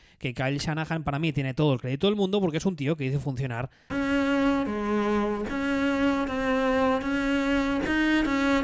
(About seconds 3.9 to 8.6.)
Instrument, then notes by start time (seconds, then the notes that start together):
cello
3.90 C#4
4.65 G#3
5.49 C#4
6.27 C4
7.01 C#4
7.86 D#4
8.25 C#4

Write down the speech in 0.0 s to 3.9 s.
que Kyle Shanahan para mí tiene todo el crédito del mundo porque es un tío que hizo funcionar